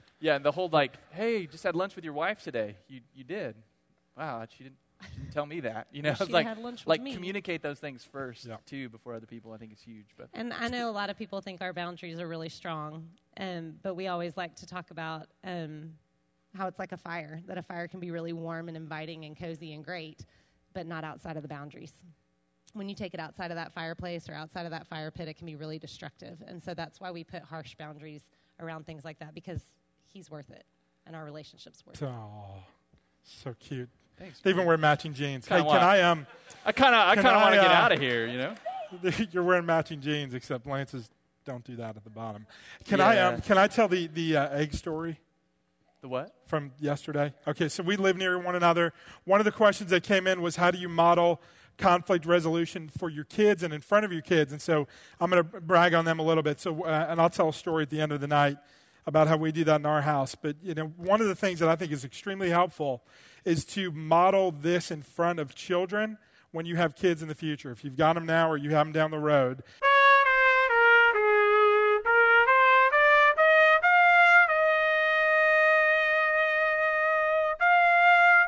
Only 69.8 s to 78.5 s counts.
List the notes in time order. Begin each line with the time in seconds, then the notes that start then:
69.82 C#5
70.24 C5
70.69 A#4
71.14 G#4
72.05 A#4
72.46 C5
72.91 D5
73.36 D#5
73.82 F5
74.47 D#5
77.59 F5